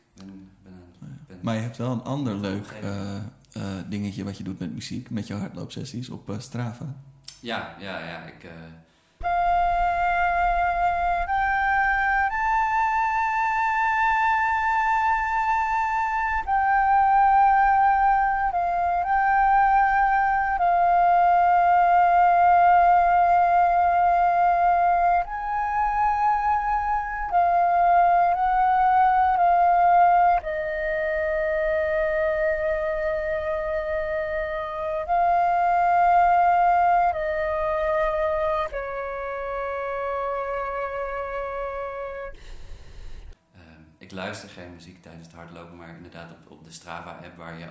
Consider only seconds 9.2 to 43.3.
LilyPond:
\new Staff \with { instrumentName = "flute" } { \time 4/4 \tempo 4 = 58 f''2 g''4 a''4~ | a''2. g''4~ | g''4 f''8 g''4. f''4~ | f''2.~ f''8 gis''8~ |
gis''4. f''4 fis''4 f''8~ | f''8 dis''2.~ dis''8~ | dis''4 f''2 dis''4~ | dis''8 cis''2.~ cis''8 | }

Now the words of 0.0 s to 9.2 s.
Ben, ben, een- ben, Maar je hebt wel een ander leuk eh, eh, dingetje wat je doet met muziek. Met je hardloopsessies op eh, Strava. Ja, ja, ja. Ik, eh,